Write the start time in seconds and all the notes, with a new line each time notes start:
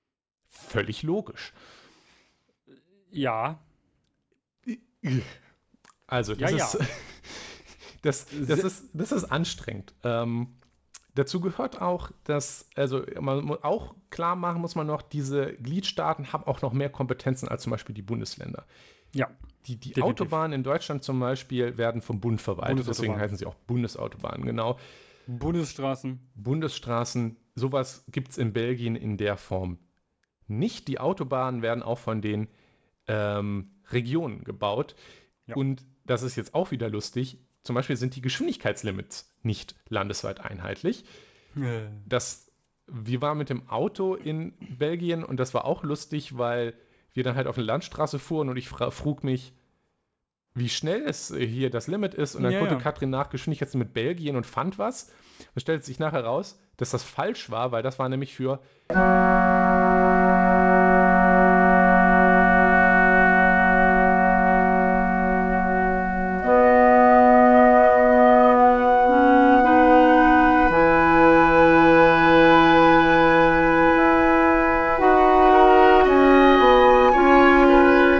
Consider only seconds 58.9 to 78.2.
58.90 F#3 A#3 F#4 C#5
66.41 B3 D#5
68.55 F#5
69.08 C#4
69.62 D#4 B4
70.69 E3 E4 G#5
73.96 E4
74.98 D#4 F#4 F#5
75.51 A#4
76.04 C#4 D#5 G#5
76.59 B3
77.12 C#4 F4 C#5
77.68 B4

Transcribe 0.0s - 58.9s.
Völlig logisch. Ja. Also, das, ja, ist, ja. das, das, ist, das ist anstrengend. Ähm, dazu gehört auch, dass, also man auch klar machen muss man noch, diese Gliedstaaten haben auch noch mehr Kompetenzen als zum Beispiel die Bundesländer. Ja. Die, die Autobahnen in Deutschland zum Beispiel werden vom Bund verwaltet, deswegen heißen sie auch Bundesautobahnen, genau. Bundesstraßen. Bundesstraßen, sowas gibt es in Belgien in der Form nicht. Die Autobahnen werden auch von den ähm, Regionen gebaut. Ja. Und das ist jetzt auch wieder lustig. Zum Beispiel sind die Geschwindigkeitslimits nicht landesweit einheitlich. Äh. Das, wir waren mit dem Auto in Belgien und das war auch lustig, weil wir dann halt auf eine Landstraße fuhren und ich frug mich, wie schnell es hier das Limit ist. Und dann ja, konnte ja. Katrin nach Geschwindigkeitslimit Belgien und fand was. Dann stellte sich nachher raus, dass das falsch war, weil das war nämlich für